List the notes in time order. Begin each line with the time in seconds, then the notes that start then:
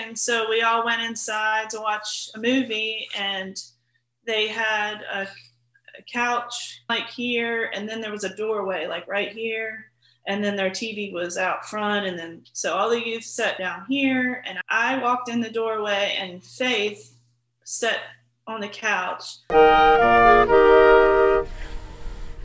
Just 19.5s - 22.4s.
19.50 D#3 A#4 D#5 G5
19.97 A#2 D5 F5
20.23 G#4
20.47 D#3 G4 A#4 D#5